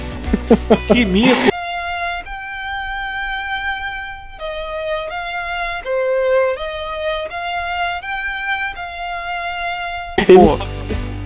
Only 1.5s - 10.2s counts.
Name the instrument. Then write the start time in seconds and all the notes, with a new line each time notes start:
violin
1.50 F5
2.25 G5
4.38 D#5
5.09 F5
5.84 C5
6.56 D#5
7.30 F5
8.01 G5
8.75 F5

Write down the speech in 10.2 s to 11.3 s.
pô.